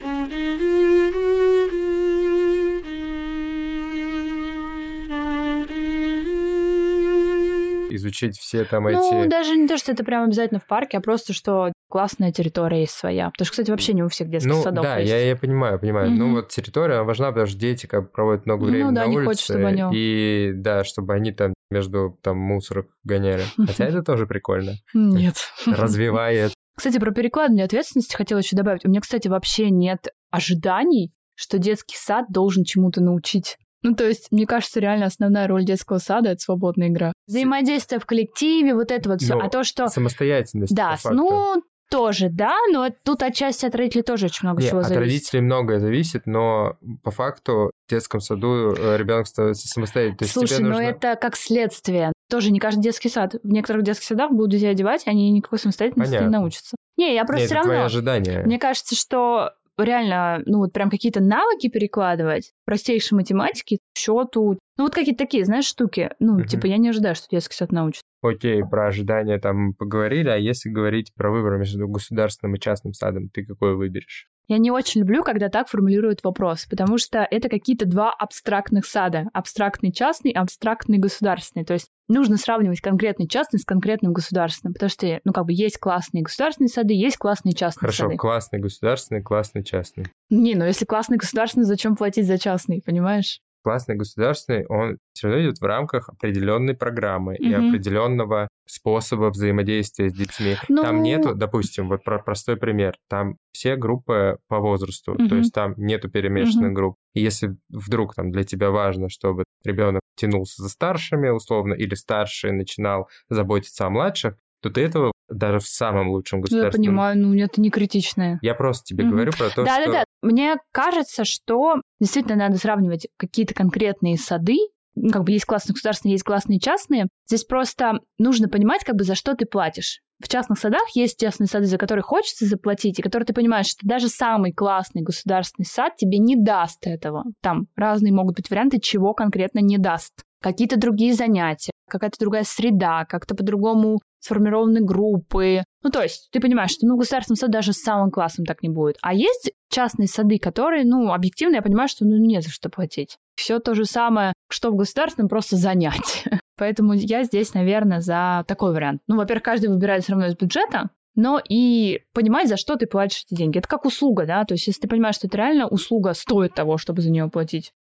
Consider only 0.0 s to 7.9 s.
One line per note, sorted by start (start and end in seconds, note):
0.01 0.29 C#4
0.30 0.58 D#4
0.58 1.12 F4
1.12 1.68 F#4
1.69 2.82 F4
2.83 5.09 D#4
5.09 5.65 D4
5.69 6.23 D#4
6.23 7.90 F4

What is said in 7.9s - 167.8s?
изучить все там Ну, эти... даже не то, что это прям обязательно в парке, а просто, что классная территория есть своя. Потому что, кстати, вообще не у всех детских Ну, садов да, есть. я, я понимаю, понимаю. Мгм. Ну, вот территория важна, потому что дети как бы проводят много Ну времени да, на не улице. хочешь, чтобы они- И да, чтобы они там между там мусорок гоняли. Хотя это тоже прикольно. Нет. Развивает. Кстати, про перекладывание ответственности хотела еще добавить. У меня, кстати, вообще нет ожиданий, что детский сад должен чему-то научить. Ну, то есть, мне кажется, реально основная роль детского сада— это свободная игра. Взаимодействие в коллективе, вот это вот все. Ну, а то, что... Самостоятельность. Да, по факту. ну, тоже, да, но тут отчасти от родителей тоже очень много Не, чего от зависит. родителей многое зависит, но по факту в детском саду ребенок становится самостоятельным. То есть Слушай, ну нужно... это как следствие. Тоже не каждый детский сад. В некоторых детских садах будут детей одевать, они никакой самостоятельности не Понятно. научатся. Не, я просто Не, все это твои равно... ожидания. Мне кажется, что реально, ну вот прям какие-то навыки перекладывать, простейшей математики, счету, ну вот какие-то такие, знаешь, штуки. Ну, Мгм. типа, я не ожидаю, что детский сад научит. Окей, про ожидания там мы поговорили, а если говорить про выбор между государственным и частным садом, ты какой выберешь? Я не очень люблю, когда так формулируют вопрос, потому что это какие-то два абстрактных сада. Абстрактный частный, абстрактный государственный. То есть нужно сравнивать конкретный частный с конкретным государственным, потому что, ну, как бы есть классные государственные сады, есть классные частные Хорошо, сады. классный государственный, классный частный. Не, ну если классный государственный, зачем платить за частный, понимаешь? Классный государственный, он все равно идет в рамках определенной программы и Мгм. определенного способа взаимодействия с детьми. Ну- Там нету, допустим, вот про простой пример, там все группы по возрасту, Мгм. то есть там нету перемешанных Мгм. групп. И если вдруг там для тебя важно, чтобы ребенок тянулся за старшими условно, или старший начинал заботиться о младших, то ты этого даже в самом лучшем Ну, я государственном... понимаю, ну, это не критичное. Я просто тебе Мгм. говорю про то, да, что... да, да. Мне кажется, что действительно надо сравнивать какие-то конкретные сады. Ну, Как бы есть классные государственные, есть классные частные. Здесь просто нужно понимать, как бы за что ты платишь. В частных садах есть частные сады, за которые хочется заплатить, и которые ты понимаешь, что даже самый классный государственный сад тебе не даст этого. Там разные могут быть варианты, чего конкретно не даст. Какие-то другие занятия, какая-то другая среда, как-то по-другому сформированы группы. Ну, то есть, ты понимаешь, что ну, в государственном саду даже с самым классом так не будет. А есть частные сады, которые, ну, объективно, я понимаю, что ну, не за что платить. Все то же самое, что в государственном, просто занять. Поэтому я здесь, наверное, за такой вариант. Ну, во-первых, каждый выбирает все равно из бюджета, но и понимать, за что ты платишь эти деньги. Это как услуга, да? То есть, если ты понимаешь, что это реально услуга стоит того, чтобы за нее платить,